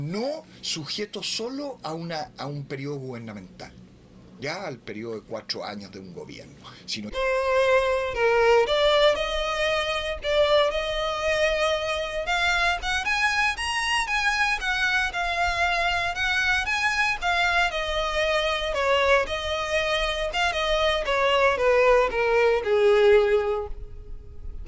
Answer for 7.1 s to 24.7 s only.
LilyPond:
\new Staff \with { instrumentName = "violin" } { \time 4/4 \tempo 4 = 116 c''2 ais'4 d''4 | dis''2 d''4 dis''4~ | dis''2 f''4 fis''8 gis''8~ | gis''8 ais''4 gis''4 fis''4 f''8~ |
f''4. fis''4 gis''4 f''8~ | f''8 dis''2 cis''4 dis''8~ | dis''4. f''8 dis''4 cis''4 | b'4 ais'4 gis'2 | }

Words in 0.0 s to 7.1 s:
no sujeto solo a, una, a un periodo gubernamental, ya al periodo de cuatro años de un gobierno, sino